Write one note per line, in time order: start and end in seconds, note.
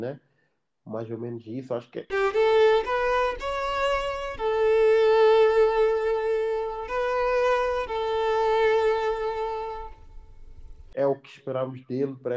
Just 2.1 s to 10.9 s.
2.10 2.33 G4
2.33 2.84 A4
2.85 3.35 B4
3.39 4.37 C#5
4.37 6.88 A4
6.88 7.86 B4
7.86 9.88 A4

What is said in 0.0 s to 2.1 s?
né? Mais ou menos isso. Acho que